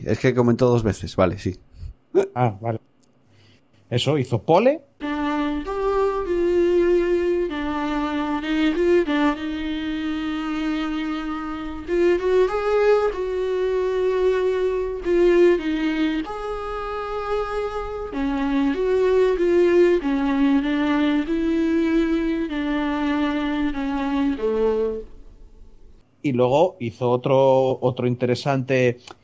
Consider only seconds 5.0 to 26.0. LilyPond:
\new Staff \with { instrumentName = "viola" } { \time 4/4 \tempo 4 = 96 d'4 g'4 f'2 | d'4. dis'8 f'8 d'8 dis'4~ | dis'2. f'8 fis'8 | gis'4 fis'2. |
f'4 dis'4 gis'2~ | gis'4 cis'4 fis'4 f'4 | cis'4 d'4 e'2 | d'2 cis'4 a4 | }